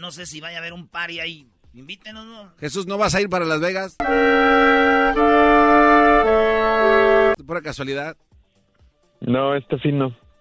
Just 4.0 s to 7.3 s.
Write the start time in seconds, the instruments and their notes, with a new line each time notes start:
4.00 bassoon C#4, oboe E5, flute G5
4.07 clarinet A#4
5.13 bassoon D4, clarinet A4, oboe D5, flute F5
6.22 bassoon A3, oboe C#5, flute E5
6.80 clarinet G4